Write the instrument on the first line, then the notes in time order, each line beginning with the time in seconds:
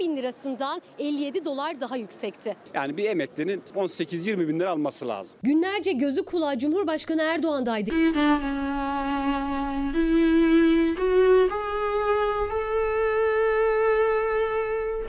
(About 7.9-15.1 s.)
viola
7.90 E4
8.14 D4
8.39 C#4
9.93 E4
10.97 F#4
11.49 G#4
12.50 A4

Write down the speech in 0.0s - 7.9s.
bin lirasından 57 dolar daha yüksekti. Yani bir emeklinin 18-20 bin lira alması lazım. Günlerce gözü kulağı Cumhurbaşkanı Erdoğan'daydı